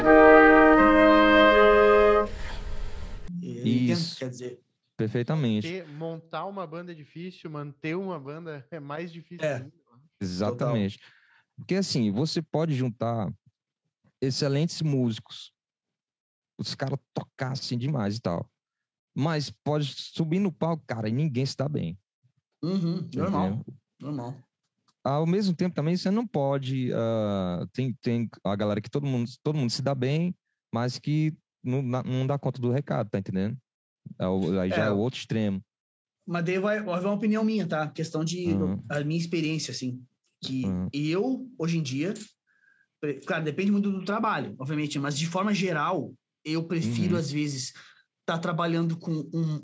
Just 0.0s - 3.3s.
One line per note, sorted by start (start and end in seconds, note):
0.00 0.78 D#3
0.00 1.50 D#4
0.00 0.76 G4
0.00 2.25 D#5
0.76 2.28 G#3
0.76 2.26 C5
1.50 2.25 G#4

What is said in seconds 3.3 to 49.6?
Isso. quer dizer. Perfeitamente. Porque montar uma banda é difícil, manter uma banda é mais difícil. É. Exatamente. Total. Porque assim, você pode juntar excelentes músicos, os caras tocassem demais e tal mas pode subir no palco, cara, e ninguém se dá bem. Uhum, normal, normal. Ao mesmo tempo também você não pode. Uh, tem, tem a galera que todo mundo, todo mundo se dá bem, mas que não, não dá conta do recado, tá entendendo? É aí já é, é o outro extremo. Mas daí vai, vai uma opinião minha, tá? Questão de uhum. a minha experiência, assim. Que uhum. eu, hoje em dia, claro, depende muito do trabalho, obviamente, mas de forma geral, eu prefiro, uhum. às vezes, tá trabalhando com um.